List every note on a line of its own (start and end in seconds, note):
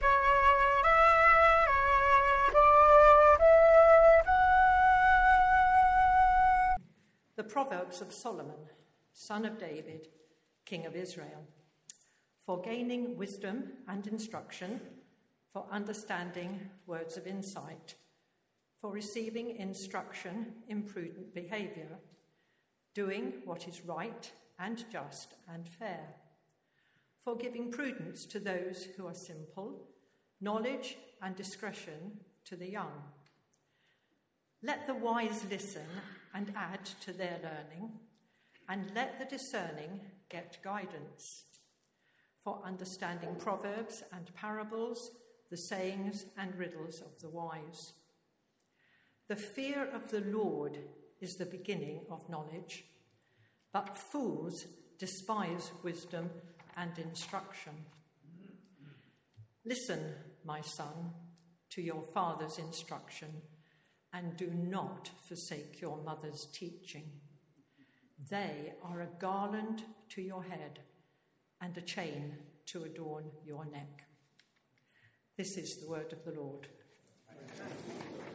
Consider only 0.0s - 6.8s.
0.01 0.83 C#5
0.83 1.66 E5
1.66 2.50 C#5
2.53 3.38 D5
3.38 4.23 E5
4.25 6.77 F#5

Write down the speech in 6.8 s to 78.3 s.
the Proverbs of Solomon, son of David, king of Israel, for gaining wisdom and instruction, for understanding words of insight, for receiving instruction in prudent behavior, doing what is right and just and fair, for giving prudence to those who are simple, knowledge and discretion to the young. Let the wise listen and add to their learning, and let the discerning get guidance. For understanding proverbs and parables, the sayings and riddles of the wise. The fear of the Lord is the beginning of knowledge, but fools despise wisdom and instruction. Listen, my son, to your father's instruction, and do not forsake your mother's teaching. They are a garland to your head and a chain to adorn your neck. This is the word of the Lord.